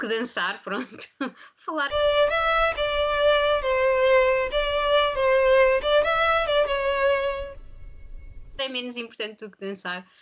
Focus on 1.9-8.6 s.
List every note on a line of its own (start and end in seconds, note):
1.90 2.30 D5
2.30 2.73 E5
2.76 3.62 D5
3.62 4.49 C5
4.51 5.15 D5
5.15 5.81 C5
5.82 6.04 D5
6.04 6.46 E5
6.46 6.66 D5
6.66 7.54 C#5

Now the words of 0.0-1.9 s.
que dançar, pronto. falar